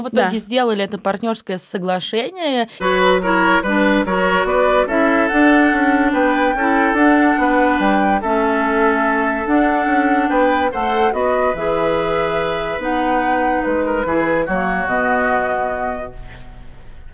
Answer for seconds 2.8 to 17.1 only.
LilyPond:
<<
  \new Staff \with { instrumentName = "flute" } { \time 4/4 \tempo 4 = 144 cis''8 b'8 cis''4 b'4 cis''4 | d''4 e''4 fis''2 | g''2 fis''2 | g''4 e''2. |
fis''2 g''4 fis''4 | dis''4 e''2. | fis''2 b'2 | cis''4 dis''2. | }
  \new Staff \with { instrumentName = "oboe" } { \time 4/4 b'4 ais'4 b'4 ais'4 | b'4 a'2. | b'4 a'2 b'4~ | b'4 a'2.~ |
a'2 b'4 c''4 | b'1~ | b'2~ b'8 ais'8 gis'4 | fis'1 | }
  \new Staff \with { instrumentName = "clarinet" } { \time 4/4 fis'4 e'4 d'4 fis'4~ | fis'4 e'4 d'2~ | d'4 e'4 d'2~ | d'4 cis'2. |
d'2. a'4 | fis'4 gis'2. | dis'2. e'4 | ais4 b2. | }
  \new Staff \with { instrumentName = "bassoon" } { \time 4/4 fis2 g4 fis4 | b4 cis'4 d'4 cis'4 | b4 cis'4 d'4 b4 | g4 a2. |
d'4 cis'4 b4 a4 | b4 e2. | b2 gis4 e4 | fis4 b,2. | }
>>